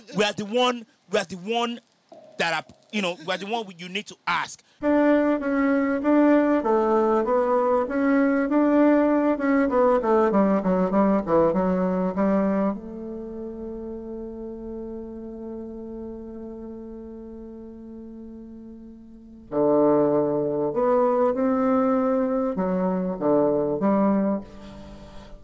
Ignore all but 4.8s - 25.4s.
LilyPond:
\new Staff \with { instrumentName = "bassoon" } { \time 4/4 \tempo 4 = 98 d'4 cis'4 d'4 a4 | b4 cis'4 d'4. cis'8 | b8 a8 g8 fis8 g8 e8 fis4 | g4 a2.~ |
a1~ | a1 | d2 b4 c'4~ | c'4 fis4 d4 g4 | }